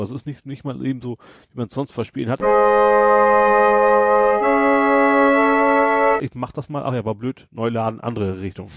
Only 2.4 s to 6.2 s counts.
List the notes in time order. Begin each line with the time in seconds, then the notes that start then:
2.40 G#3 G#4 C5 D#5
4.39 C#4 C#5 E5
5.32 A4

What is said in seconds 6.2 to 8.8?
Ich mach das mal, ach ja, war blöd, neu laden, andere Richtung.